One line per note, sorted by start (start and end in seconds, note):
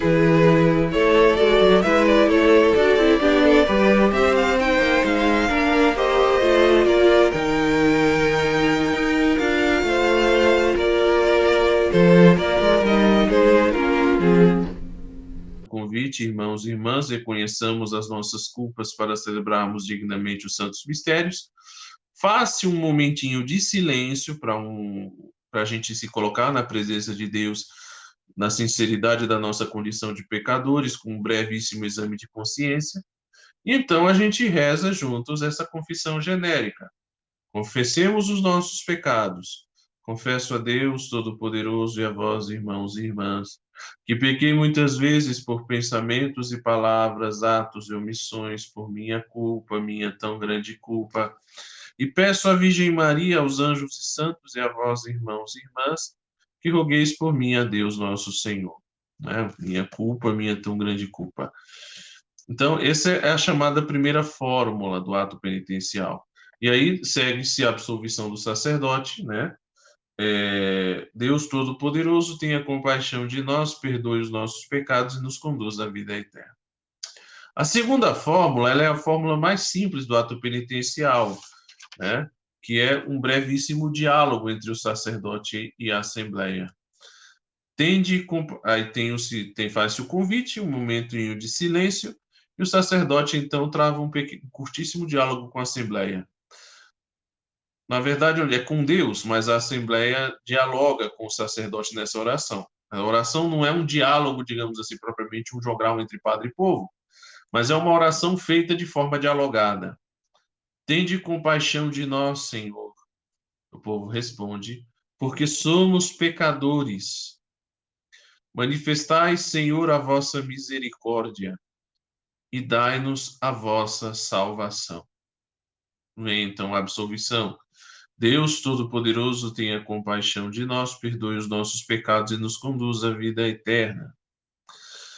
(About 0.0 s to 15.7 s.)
0.00 0.94 E3
0.00 1.37 E4
0.00 0.89 G#4
0.00 0.90 B4
0.91 1.39 A3
0.91 1.84 A4
0.91 1.36 C#5
1.36 1.61 G#3
1.36 1.83 F#4
1.36 1.81 D5
1.61 1.84 F#3
1.81 2.27 G#3
1.81 2.75 E4
1.81 2.28 B4
1.81 2.04 E5
2.06 2.29 D5
2.27 2.73 A3
2.27 3.20 A4
2.27 2.75 C#5
2.75 2.96 D4
2.75 2.99 F#4
2.75 4.12 D5
2.96 3.19 C4
2.96 3.20 E4
3.20 3.66 B3
3.20 3.66 D4
3.20 3.43 G4
3.43 3.66 A4
3.66 4.12 G3
3.66 4.58 G4
3.66 4.11 B4
4.12 4.78 C4
4.12 5.49 C5
4.12 4.35 E5
4.35 4.58 F5
4.59 5.48 D#4
4.59 5.05 G5
4.78 5.01 A#3
5.04 5.50 G#3
5.04 5.97 F5
5.48 6.40 A#3
5.48 5.94 D4
5.48 5.94 A#4
5.95 6.41 G4
5.95 6.87 C5
5.95 6.85 D#5
6.40 6.85 A3
6.40 7.32 F4
6.85 7.30 A#3
6.85 9.84 A#4
6.85 7.31 D5
7.31 8.93 D#3
7.31 9.39 D#4
7.31 9.37 G5
8.93 9.39 D#4
9.38 9.82 D4
9.38 12.83 F4
9.38 10.75 F5
9.82 10.73 A3
9.82 10.75 C5
10.75 11.91 A#3
10.75 11.90 A#4
10.75 11.91 D5
11.91 12.37 F3
11.91 12.36 A4
11.91 12.37 C5
12.36 12.60 A#3
12.36 13.27 A#4
12.36 12.84 D5
12.60 12.82 G#3
12.82 13.28 G3
12.82 13.76 D#4
12.82 13.30 D#5
13.28 13.74 G#3
13.28 13.71 G#4
13.28 13.71 C5
13.71 14.19 A#3
13.71 14.20 C#4
13.71 14.63 F4
13.71 14.17 A#4
14.19 14.65 F3
14.19 14.66 C4
14.19 14.66 G#4